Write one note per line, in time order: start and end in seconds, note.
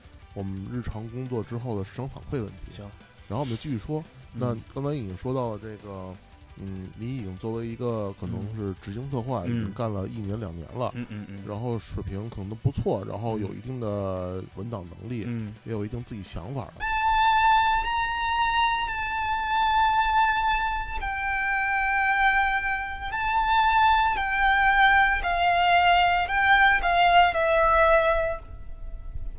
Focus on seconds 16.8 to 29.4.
16.80 17.84 A5
17.84 18.88 A#5
18.88 20.98 A5
21.01 23.11 G5
23.11 24.16 A5
24.16 25.22 G5
25.23 26.27 F5
26.27 26.80 G5
26.82 27.33 F5
27.33 28.38 E5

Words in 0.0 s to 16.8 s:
我们日常工作之后的市场反馈问题。行，然后我们继续说。那嗯刚才已经说到了这个，嗯，你已经作为一个可能是执行策划，嗯已经干了一年两年了，嗯嗯嗯，然后水平可能都不错，然后有一定的文档能力，嗯也有一定自己想法了。